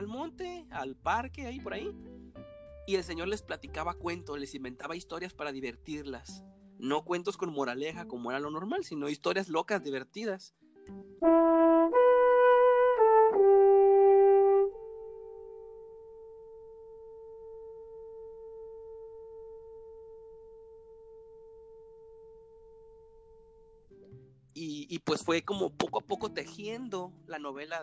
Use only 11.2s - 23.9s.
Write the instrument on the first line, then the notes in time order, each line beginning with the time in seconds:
horn
11.22 E4
11.92 B4
12.97 A4
13.33 G4
14.71 A4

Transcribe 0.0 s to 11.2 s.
al monte, al parque, ahí por ahí, y el señor les platicaba cuentos, les inventaba historias para divertirlas, no cuentos con moraleja como era lo normal, sino historias locas, divertidas.